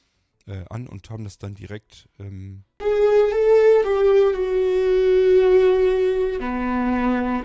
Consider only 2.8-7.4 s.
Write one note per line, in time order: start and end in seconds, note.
2.80 3.32 G#4
3.32 3.83 A4
3.83 4.34 G4
4.34 6.40 F#4
6.40 7.43 B3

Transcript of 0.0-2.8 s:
äh, an und haben das dann direkt ähm,